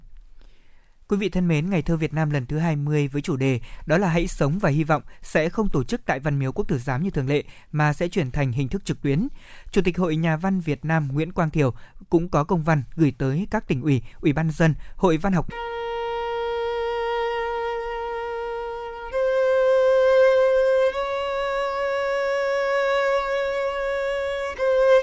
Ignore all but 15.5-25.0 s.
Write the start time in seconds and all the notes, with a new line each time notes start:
15.50 A#4
19.11 C5
20.92 C#5
24.58 C5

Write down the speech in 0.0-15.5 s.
Quý vị thân mến, Ngày thơ Việt Nam lần thứ 20 với chủ đề đó là hãy sống và hy vọng sẽ không tổ chức tại Văn Miếu Quốc Tử Giám như thường lệ mà sẽ chuyển thành hình thức trực tuyến. Chủ tịch Hội Nhà văn Việt Nam Nguyễn Quang Thiều cũng có công văn gửi tới các tỉnh ủy, ủy ban dân, Hội Văn học